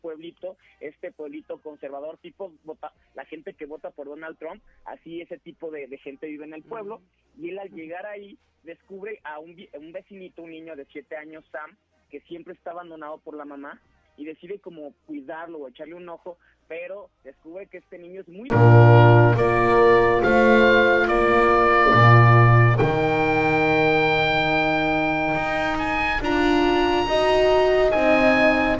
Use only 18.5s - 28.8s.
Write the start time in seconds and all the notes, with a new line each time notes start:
18.50 A#2 D4 F4 A#4
19.35 A#3 F4 A#4 D5
20.22 A3 C5 F5
21.07 A#3 A#4 D5
21.93 A#2
22.77 D#3 D#4 G5
25.34 D#4
25.78 G#5
26.20 D4 F4 A#5
27.06 D#4 F#4 D#5
27.91 C4 D#4 G#5